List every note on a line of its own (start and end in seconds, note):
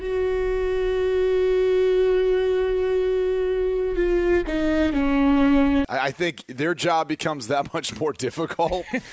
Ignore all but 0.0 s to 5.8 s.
0.00 3.96 F#4
3.96 4.43 F4
4.47 4.92 D#4
4.92 5.85 C#4